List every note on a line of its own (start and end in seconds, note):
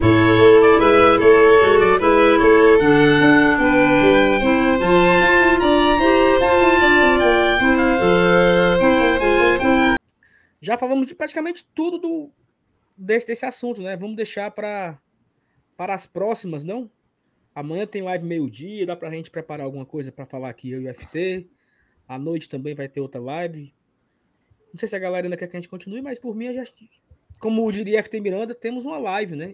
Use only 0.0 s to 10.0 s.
0.00 0.38 A2
0.00 1.58 E4
0.00 0.79 A4
0.00 0.61 C#5
0.38 0.78 A3
0.61 0.79 D5
0.79 1.19 G#3
0.79 1.18 B4
0.79 1.19 E5
1.18 1.61 A3
1.18 1.98 A4
1.18 1.79 C#5
1.60 1.81 G#3
1.60 1.99 F#4
1.79 2.00 F#3
1.79 1.99 D5
1.99 2.40 G#3
1.99 2.79 E4
1.99 2.38 B4
1.99 2.38 E5
2.38 2.80 A3
2.38 3.58 A4
2.38 2.78 C#5
2.79 3.20 D3
2.79 4.41 D4
2.79 3.58 F#5
3.20 3.58 D4
3.58 3.98 B3
3.58 4.39 B4
3.58 4.78 G5
4.01 4.41 G3
4.39 4.80 C4
4.39 4.77 E4
4.39 5.59 C5
4.77 5.20 F3
4.77 5.97 F4
4.77 5.59 A5
5.21 5.41 F4
5.41 5.61 E4
5.59 5.98 D4
5.59 5.99 D5
5.59 6.39 A#5
5.98 6.38 E4
5.98 6.41 G4
5.98 6.79 C5
6.40 6.60 F4
6.40 7.59 F4
6.40 7.19 A5
6.61 6.81 E4
6.80 7.01 D4
6.80 7.59 D5
7.01 7.21 C4
7.19 7.60 A#3
7.19 7.77 G5
7.59 8.00 C4
7.59 7.98 E4
7.59 9.79 C5
7.77 8.77 F5
7.98 8.80 F3
7.98 8.78 A4
8.79 8.99 C4
8.79 9.19 E4
8.79 9.19 G5
8.99 9.19 A#3
9.19 9.38 G#3
9.19 9.59 F4
9.19 9.59 G#5
9.38 9.58 A#3
9.59 9.97 C4
9.59 9.97 E4
9.59 9.97 G5
9.79 9.97 A#4